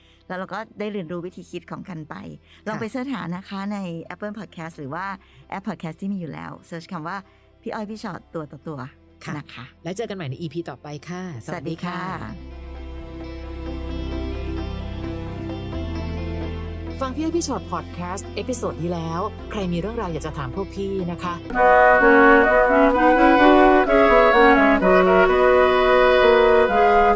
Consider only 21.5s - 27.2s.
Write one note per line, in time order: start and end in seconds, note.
21.50 21.97 B3
21.50 22.00 B3
21.50 22.93 F#4
21.50 22.00 D#5
21.99 22.46 A#3
21.99 22.46 C#4
21.99 22.42 C#5
22.42 22.69 B3
22.42 23.16 B3
22.42 22.66 D#5
22.68 22.92 C#4
22.68 22.91 E5
22.93 23.14 D#4
22.93 23.86 B4
22.93 23.85 F#5
23.14 23.37 C#4
23.14 23.38 E4
23.37 23.84 D4
23.37 23.86 F#4
23.85 24.08 C#4
23.85 24.33 G#4
23.85 24.80 C#5
23.85 24.32 E5
24.08 24.31 B3
24.32 24.56 A#3
24.32 24.81 C#4
24.32 24.55 F#5
24.55 24.80 G#3
24.55 24.78 E5
24.80 25.27 F#3
24.80 26.68 F#4
24.80 25.03 B4
24.80 25.03 D#5
25.04 25.27 A#4
25.04 25.27 E5
25.27 26.20 B3
25.27 27.15 B4
25.27 26.68 D#5
26.21 26.68 A#3
26.68 27.15 G#3
26.68 27.15 G#4
26.68 27.15 F5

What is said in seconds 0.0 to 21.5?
แล้วเราก็ได้เรียนรู้วิธีคิดของกันไปลองค่ะไปเสิร์ชหานะคะใน Apple Podcast หรือว่า แอป Podcast ที่มีอยู่แล้ว search คำว่า พี่อ้อยพี่ฉอดตัวต่อตัว ค่ะนะคะ แล้วเจอกันใหม่ใน EP ต่อไปค่ะ สวัสดีค่ะ ฟังพี่อ้อยพี่ฉอดพอดแคสต์ episode ที่แล้ว ใครมีเรื่องราวอยากจะถามพวกพี่นะคะ